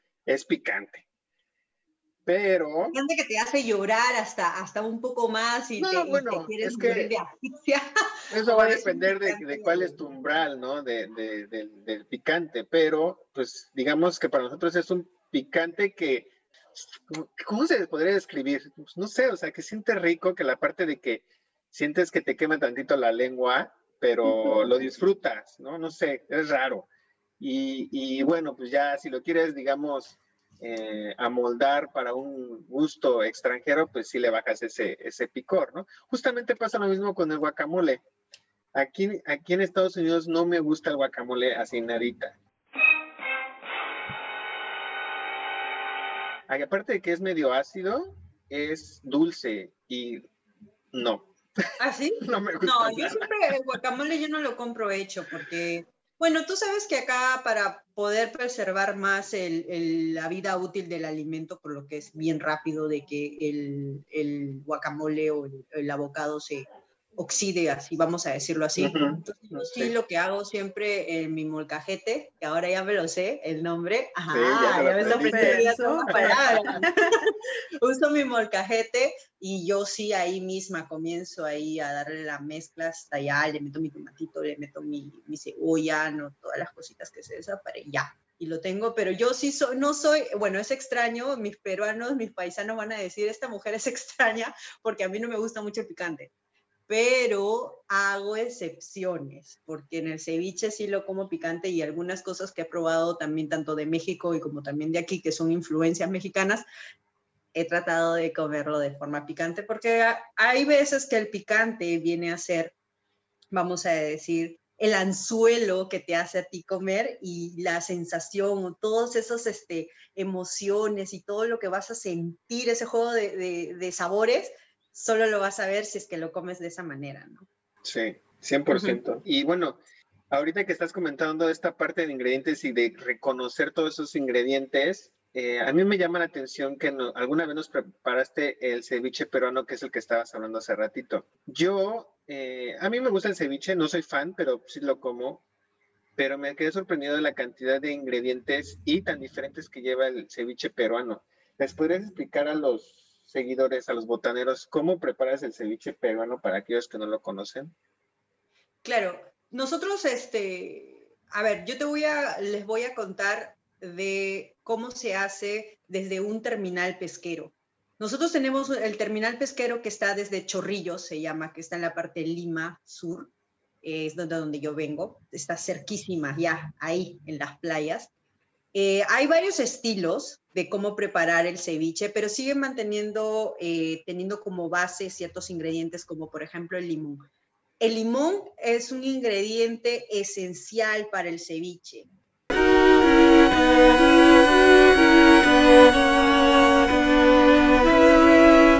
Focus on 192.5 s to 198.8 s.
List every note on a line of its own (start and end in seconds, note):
192.50 193.03 D#4
192.50 193.02 F#4
192.50 193.48 A#4
192.50 197.82 F#5
193.02 193.51 C#4
193.02 193.50 E4
193.48 193.98 B3
193.48 193.97 D#4
193.48 194.94 B4
193.97 194.44 C#4
193.97 194.46 E4
194.44 194.93 D4
194.44 194.96 F#4
194.94 195.42 C#4
194.94 195.44 E4
194.94 195.43 A#4
195.43 195.92 B3
195.43 195.92 D4
195.43 195.92 B4
195.92 196.89 A#3
195.92 196.89 C#4
195.92 196.86 C#5
196.86 197.87 B3
196.86 197.82 D4
196.86 198.80 B4
197.82 198.79 E4
197.82 198.80 E5
197.89 198.80 C#4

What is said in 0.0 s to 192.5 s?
es picante. Pero. Gente que te hace llorar hasta, hasta un poco más y, te, bueno, quieres es que Eso va a depender de, cuál es tu umbral, ¿no? De, del picante, pero pues digamos que para nosotros es un picante que. ¿Cómo se podría describir? Pues, no sé, o sea, que siente rico que la parte de que sientes que te quema tantito la lengua pero lo disfrutas, ¿no? No sé, es raro. Y, bueno, pues ya si lo quieres, digamos, eh, amoldar para un gusto extranjero, pues sí le bajas ese, ese picor, ¿no? Justamente pasa lo mismo con el guacamole. Aquí, aquí en Estados Unidos no me gusta el guacamole así nadita. Aparte de que es medio ácido, es dulce y no, ¿Ah, sí? no me gusta. No, yo siempre el guacamole yo no lo compro hecho porque, bueno, tú sabes que acá para poder preservar más el, la vida útil del alimento, por lo que es bien rápido de que el, el guacamole o el, el abocado se, oxide, así vamos a decirlo así. Entonces, yo sí lo que hago siempre en mi molcajete, que ahora ya me lo sé, el nombre. Ajá, ya, me lo Uso mi molcajete y yo sí ahí misma comienzo ahí a darle la mezcla hasta allá, le meto mi tomatito, le meto mi, mi cebolla, no todas las cositas que se desaparen, ya. Y lo tengo, pero yo sí soy, no soy, bueno, es extraño, mis peruanos, mis paisanos van a decir, esta mujer es extraña porque a mí no me gusta mucho el picante pero hago excepciones, porque en el ceviche sí lo como picante y algunas cosas que he probado también tanto de México y como también de aquí, que son influencias mexicanas, he tratado de comerlo de forma picante, porque hay veces que el picante viene a ser vamos a decir, el anzuelo que te hace a ti comer y la sensación todas esas este, emociones y todo lo que vas a sentir, ese juego de, de, sabores, solo lo vas a ver si es que lo comes de esa manera, ¿no? Sí, 100%. Y bueno, ahorita que estás comentando esta parte de ingredientes y de reconocer todos esos ingredientes, eh, a mí me llama la atención que alguna vez nos preparaste el ceviche peruano, que es el que estabas hablando hace ratito. Yo, eh, a mí me gusta el ceviche, no soy fan, pero sí lo como. Pero me quedé sorprendido de la cantidad de ingredientes y tan diferentes que lleva el ceviche peruano. ¿Les podrías explicar a los seguidores, a los botaneros, cómo preparas el ceviche peruano para aquellos que no lo conocen? Claro, nosotros, este, a ver, yo te voy a, les voy a contar de cómo se hace desde un terminal pesquero. Nosotros tenemos el terminal pesquero que está desde Chorrillos, se llama, que está en la parte de Lima Sur, es donde, donde yo vengo, está cerquísima ya, ahí en las playas. Eh, hay varios estilos de cómo preparar el ceviche, pero siguen manteniendo, eh, teniendo como base ciertos ingredientes como por ejemplo el limón. El limón es un ingrediente esencial para el ceviche